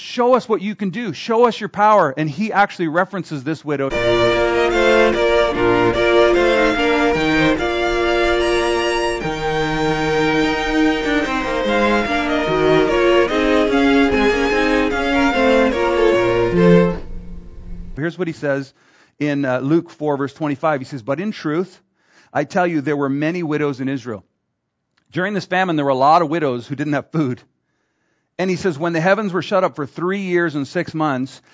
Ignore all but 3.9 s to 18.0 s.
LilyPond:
<<
  \new Staff \with { instrumentName = "violin" } { \time 4/4 \tempo 4 = 147 d''4. dis''8 f''4 d''4 | ais'4 d''4 f''2 | g''4 f''2 ais''4~ | ais''4 g''2.~ |
g''2. f''4~ | f''8 dis''4. cis''4 dis''4 | f''4 gis''2 f''4~ | f''4 cis''2 c''4 | }
  \new Staff \with { instrumentName = "violin" } { \time 4/4 ais'2 c''4 ais'4 | f'4 ais'4 c''4 ais'4~ | ais'8 c''8 d''2.~ | d''4 ais'2.~ |
ais'2 c''2 | ais'2. gis'4~ | gis'2.~ gis'8 ais'8 | c''4 ais'8 a'8 ais'4 a'4 | }
  \new Staff \with { instrumentName = "viola" } { \time 4/4 f'1 | d'4 f'4. dis'8 d'4 | dis'4 f'2.~ | f'4 dis'2.~ |
dis'1 | d'4 fis'4 f'4 dis'4 | cis'4 c'8 cis'8 dis'4 cis'4 | c'4 f'2. | }
  \new Staff \with { instrumentName = "cello" } { \time 4/4 ais,4 ais4 a4 ais4 | ais,4 ais4 a4 ais4 | dis4 ais2.~ | ais4 dis2. |
dis'4. d'8 c'8 ais8 gis4 | ais4 dis4 ais4 c'4 | cis'4 gis8 ais8 c'4 cis'4 | a4 ais4 ais,4 f4 | }
>>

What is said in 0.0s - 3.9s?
Show us what you can do. Show us your power. And he actually references this widow.